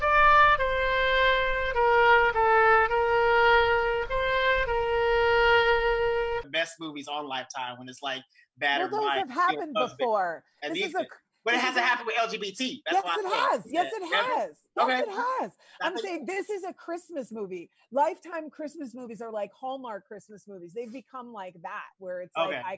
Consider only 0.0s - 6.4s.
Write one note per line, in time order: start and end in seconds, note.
0.00 0.58 D5
0.58 1.74 C5
1.74 2.32 A#4
2.34 2.89 A4
2.89 4.05 A#4
4.09 4.66 C5
4.66 6.41 A#4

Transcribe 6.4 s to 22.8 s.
best movies on Lifetime when it's like well those have happened husband, before and this is a but it hasn't happened with LGBT. That's yes, it has. Yes, it has. Yes, Okay. it has. I'm That's- saying this is a Christmas movie. Lifetime Christmas movies are like Hallmark Christmas movies. They've become like that, where it's like Okay.